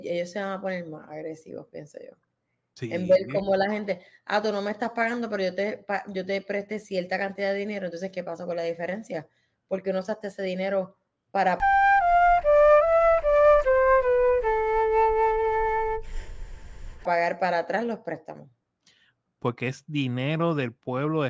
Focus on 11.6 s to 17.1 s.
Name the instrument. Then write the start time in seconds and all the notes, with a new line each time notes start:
flute
11.60 G5
12.00 F5
12.43 D5
12.80 E5
13.22 D5
13.64 C5
14.01 B4
14.42 A4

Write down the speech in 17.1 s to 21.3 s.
pagar para atrás los préstamos. Porque es dinero del pueblo de